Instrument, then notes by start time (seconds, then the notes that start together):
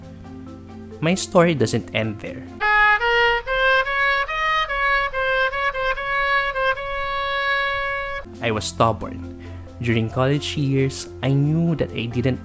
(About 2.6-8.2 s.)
oboe
2.60 G#4
2.99 A#4
3.46 C5
3.84 C#5
4.27 D#5
4.68 C#5
5.12 C5
5.51 C#5
5.73 C5
5.96 C#5
6.54 C5
6.75 C#5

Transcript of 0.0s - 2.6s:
My story doesn't end there.